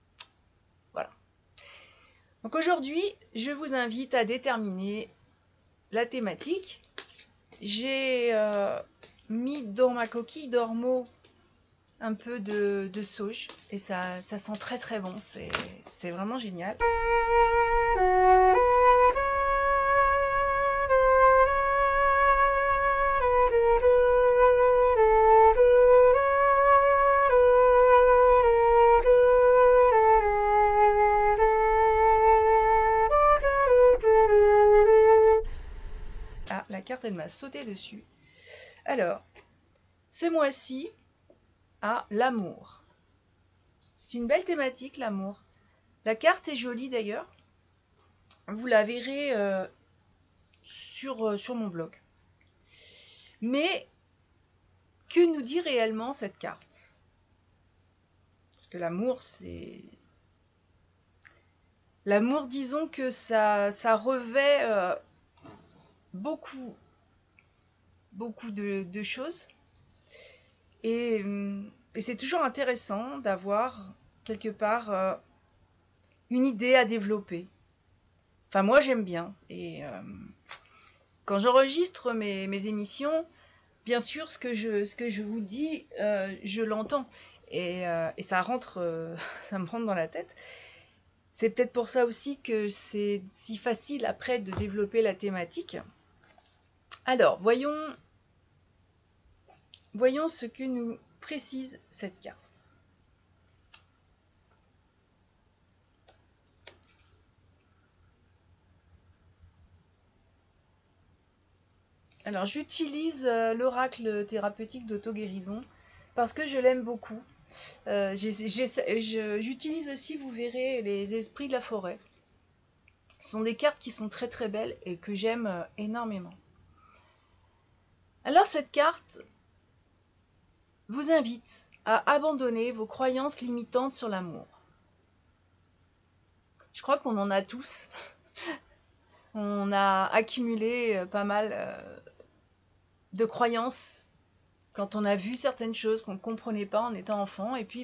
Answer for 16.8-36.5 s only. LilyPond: \new Staff \with { instrumentName = "flute" } { \time 4/4 \tempo 4 = 103 ais'2 fis'4 b'4 | cis''2. c''4 | cis''2. b'8 ais'8 | b'2 a'4 b'4 |
cis''2 b'2 | ais'4 b'4. a'8 gis'4~ | gis'4 a'2. | d''8 cis''8 b'8 a'8 gis'4 a'4 | }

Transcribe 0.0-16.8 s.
Voilà. Donc aujourd'hui, je vous invite à déterminer la thématique. J'ai mis dans ma coquille d'ormeau un peu de, sauge et ça, ça sent très très bon, c'est vraiment génial.